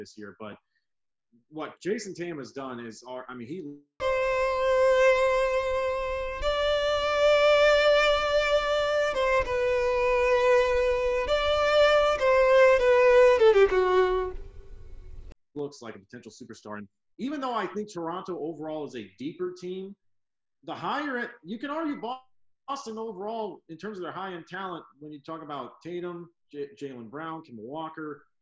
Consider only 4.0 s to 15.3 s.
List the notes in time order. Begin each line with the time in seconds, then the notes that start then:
4.00 C5
6.41 D5
9.14 C5
9.45 B4
11.27 D5
12.19 C5
12.79 B4
13.38 A4
13.53 G4
13.70 F#4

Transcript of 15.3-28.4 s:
looks like a potential superstar. And even though I think Toronto overall is a deeper team, the higher it, you can argue Boston overall in terms of their high end talent when you talk about Tatum, J- Jaylen Brown, Kemba Walker,